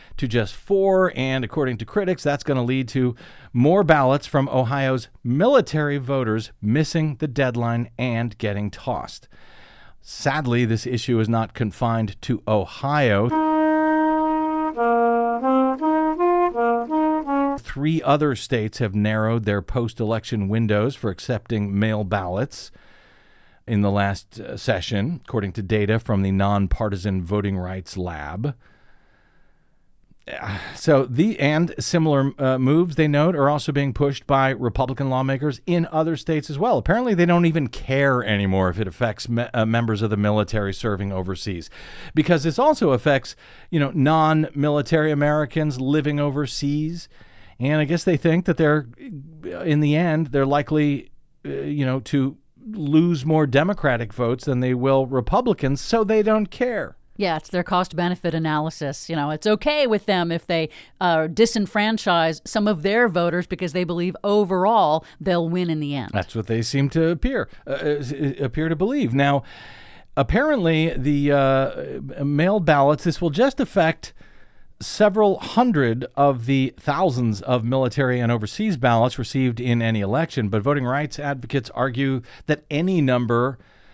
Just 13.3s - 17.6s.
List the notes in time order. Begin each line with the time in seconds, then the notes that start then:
13.30 D#4
14.73 A#3
15.40 C4
15.79 D#4
16.15 F4
16.51 A#3
16.87 D#4
17.23 C#4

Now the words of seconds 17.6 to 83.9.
Three other states have narrowed their post election windows for accepting mail ballots in the last uh, session, according to data from the Nonpartisan Voting Rights Lab. So the and similar uh, moves they note are also being pushed by Republican lawmakers in other states as well. Apparently, they don't even care anymore if it affects me- uh, members of the military serving overseas, because this also affects you know non-military Americans living overseas, and I guess they think that they're in the end they're likely uh, you know to lose more Democratic votes than they will Republicans, so they don't care. Yeah, it's their cost benefit analysis. You know, it's okay with them if they uh, disenfranchise some of their voters because they believe overall they'll win in the end. That's what they seem to appear uh, appear to believe. Now, apparently, the uh, mail ballots. This will just affect several hundred of the thousands of military and overseas ballots received in any election, but voting rights advocates argue that any number